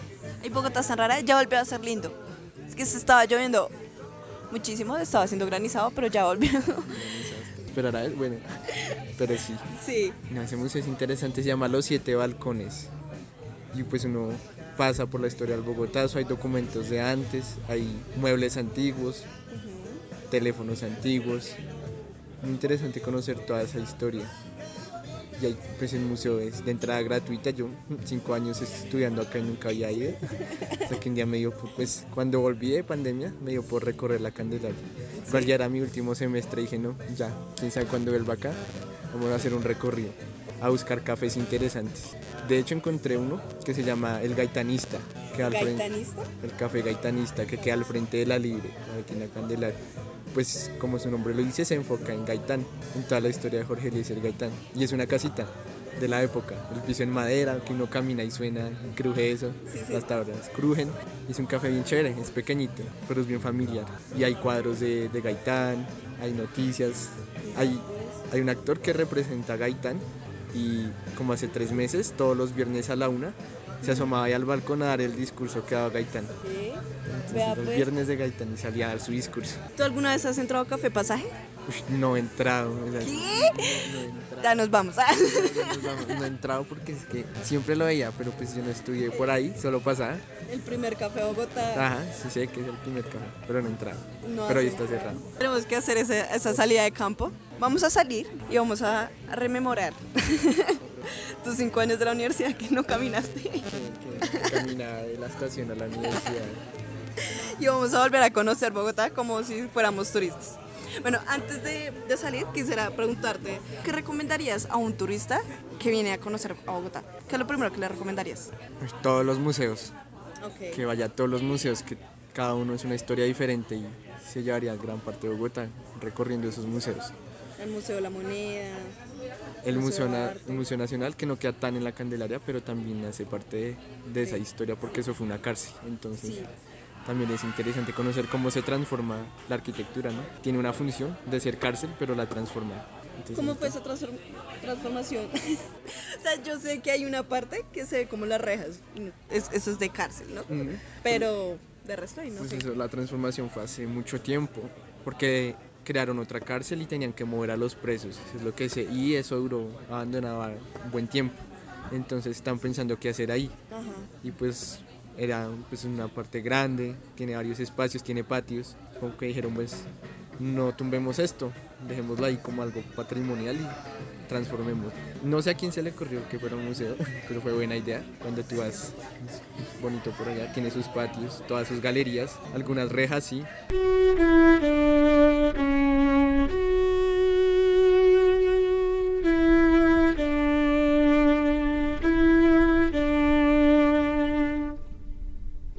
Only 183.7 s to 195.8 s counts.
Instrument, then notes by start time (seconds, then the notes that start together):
viola
183.70 F#4
184.17 E4
184.60 D4
185.56 C#4
186.49 F#4
189.23 E4
190.16 D4
192.02 E4
192.91 D4